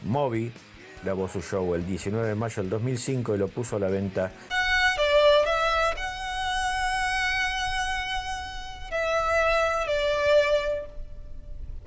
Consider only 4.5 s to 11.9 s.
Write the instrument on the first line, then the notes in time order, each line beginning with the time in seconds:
violin
4.50 F#5
4.97 D5
5.45 E5
5.96 F#5
8.90 E5
9.87 D5